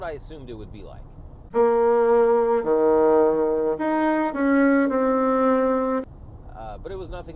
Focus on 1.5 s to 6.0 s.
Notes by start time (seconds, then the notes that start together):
1.53 A#3
2.63 D#3
3.78 D#4
4.33 C#4
4.89 C4